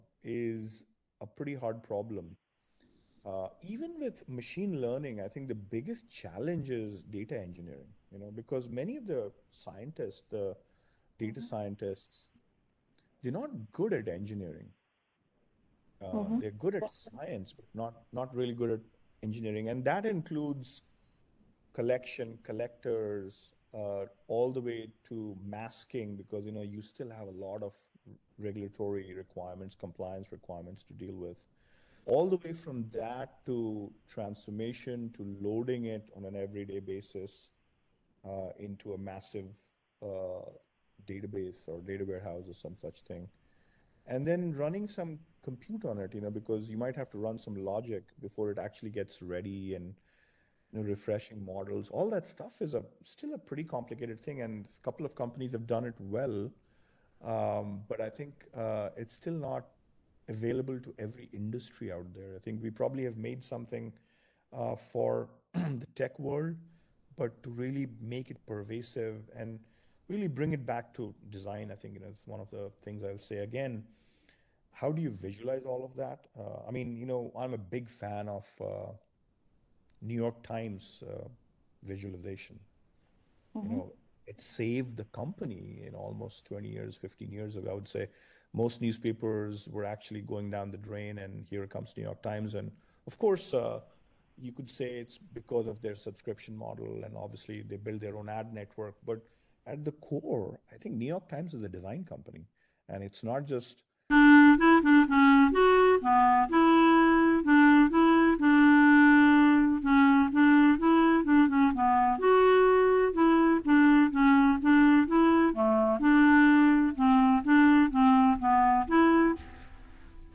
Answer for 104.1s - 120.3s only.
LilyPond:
\new Staff \with { instrumentName = "clarinet" } { \time 4/4 \tempo 4 = 126 d'4 e'8 d'8 cis'4 fis'4 | b4 e'2 d'4 | e'4 d'2. | cis'4 d'4 e'4 d'8 cis'8 |
b4 fis'2 e'4 | d'4 cis'4 d'4 e'4 | a4 d'2 c'4 | d'4 c'4 b4 e'4 | }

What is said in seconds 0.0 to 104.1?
is a pretty hard problem. Uh, even with machine learning, I think the biggest challenge is data engineering, you know, because many of the scientists, the data mm-hmm. scientists, they're not good at engineering. Uh, mm-hmm. They're good at science, but not not really good at engineering, and that includes collection, collectors, uh, all the way to masking, because you know you still have a lot of regulatory requirements, compliance requirements to deal with. All the way from that to transformation to loading it on an everyday basis uh, into a massive uh, database or data warehouse or some such thing and then running some compute on it, you know, because you might have to run some logic before it actually gets ready and you know, refreshing models. All that stuff is a still a pretty complicated thing, and a couple of companies have done it well, um, but I think uh, it's still not available to every industry out there. I think we probably have made something uh, for the tech world, but to really make it pervasive and really bring it back to design. I think you know it's one of the things I'll say again. How do you visualize all of that? Uh, I mean, you know, I'm a big fan of uh, New York Times uh, visualization. Mm-hmm. You know, it saved the company in almost 20 years, 15 years ago. I would say most newspapers were actually going down the drain, and here comes New York Times. And of course, uh, you could say it's because of their subscription model, and obviously they build their own ad network. But at the core, I think New York Times is a design company, and it's not just